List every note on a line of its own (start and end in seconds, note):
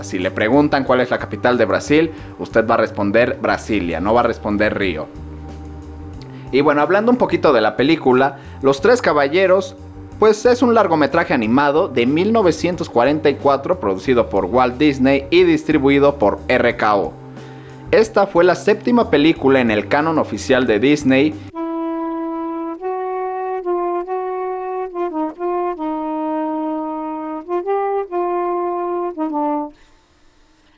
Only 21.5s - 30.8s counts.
21.50 22.77 E4
22.77 23.61 F#4
23.61 24.04 F4
24.04 24.88 F#4
24.89 25.10 F4
25.10 25.31 D#4
25.35 25.74 F4
25.74 27.43 D#4
27.44 27.62 F4
27.62 28.04 G4
28.06 29.12 F4
29.14 29.30 D#4
29.30 29.72 D4